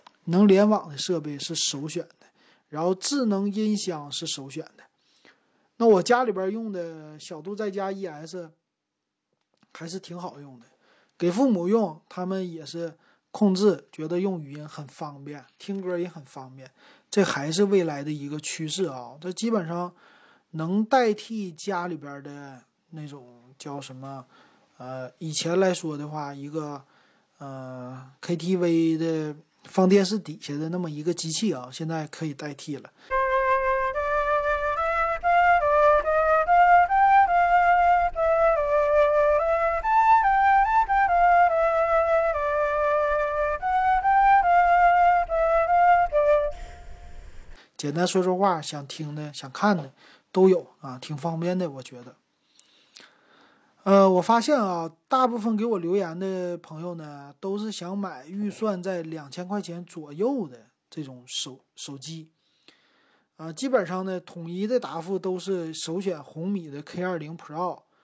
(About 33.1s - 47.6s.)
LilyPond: \new Staff \with { instrumentName = "flute" } { \time 4/4 \tempo 4 = 143 c''2 d''2 | e''4 f''4 d''4 dis''4 | f''4 g''4 f''2 | e''4 d''2 e''4 |
a''4 g''4 a''8 g''8 f''4 | e''2 d''2~ | d''4 fis''4 g''4 f''4~ | f''4 e''4 f''4 d''4 | }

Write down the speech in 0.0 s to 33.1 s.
能联网的设备是首选的，然后智能音箱是首选的。那我家里边用的小度在家 ES 还是挺好用的，给父母用，他们也是控制，觉得用语音很方便，听歌也很方便。这还是未来的一个趋势啊！这基本上能代替家里边的那种叫什么？呃，以前来说的话，一个 呃 KTV 的 放电视底下的那么一个机器啊，现在可以代替了。